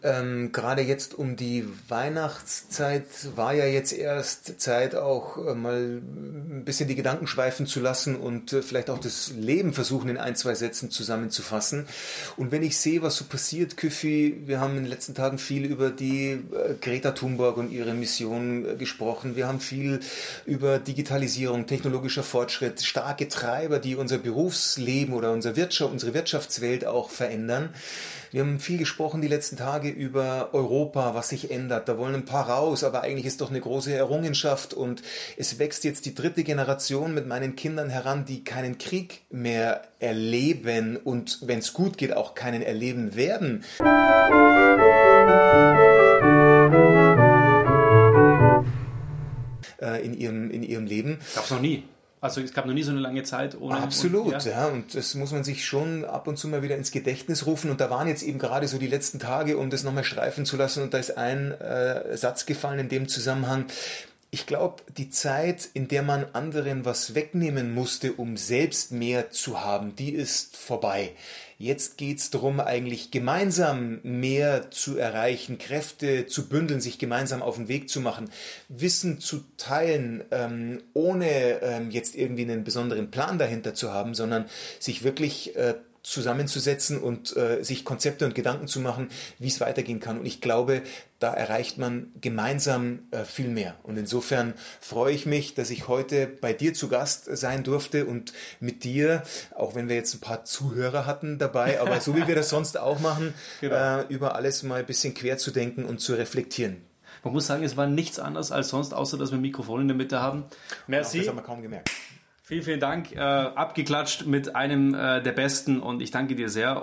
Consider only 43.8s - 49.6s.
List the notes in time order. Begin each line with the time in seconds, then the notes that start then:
43.80 D4 E4 E5 G5
44.05 C#4
44.28 D4 F4 A4 F5
44.55 G4 B4
44.76 A3 A4 C#5 E5
45.03 G3
45.25 F#3 D5 F#5
45.51 D3
45.73 A3 C#5 E5
45.96 G4
46.21 D3 F#4 A4 D5
46.69 E3 B3 G#4 E5
46.93 C#4
47.15 B2 D4 F#4 D5
47.42 G#4
47.64 C#3 E4 A4 C#5
47.89 A2
48.12 D3 F#4 B4
48.39 B2 D4 G#4
48.49 F#4